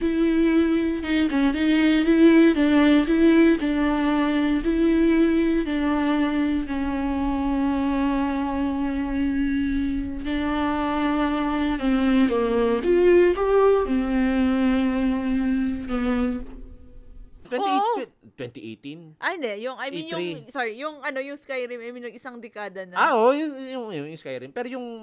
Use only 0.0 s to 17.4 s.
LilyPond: \new Staff \with { instrumentName = "viola" } { \time 4/4 \tempo 4 = 117 e'2 dis'8 cis'8 dis'4 | e'4 d'4 e'4 d'4~ | d'4 e'2 d'4~ | d'4 cis'2.~ |
cis'1 | d'2. c'4 | ais4 f'4 g'4 c'4~ | c'2. b4 | }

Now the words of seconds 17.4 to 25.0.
28, Oo. 2018. Ah, hindi. Yung, I mean, E3. yung, sorry, yung, ano, yung Skyrim, I mean, isang dekada na. Ah, oo, yung, yung, yung, yung Skyrim. Pero yung,